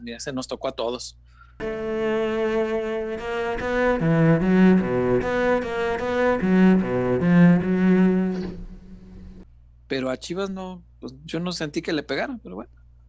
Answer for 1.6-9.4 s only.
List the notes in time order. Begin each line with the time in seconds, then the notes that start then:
1.60 A3
3.18 A#3
3.60 B3
4.00 E3
4.40 F#3
4.81 B2
5.22 B3
5.62 A#3
5.99 B3
6.41 F#3
6.82 B2
7.20 F3
7.62 F#3